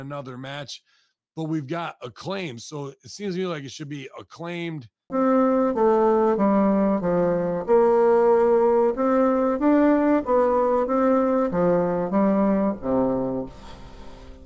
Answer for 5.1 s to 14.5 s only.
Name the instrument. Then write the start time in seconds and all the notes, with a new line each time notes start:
bassoon
5.10 C4
5.74 A3
6.36 G3
7.00 F3
7.66 A#3
8.95 C4
9.59 D4
10.25 B3
10.86 C4
11.51 F3
12.10 G3
12.81 C3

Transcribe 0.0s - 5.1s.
another match. But we've got acclaimed, so it seems to me like it should be acclaimed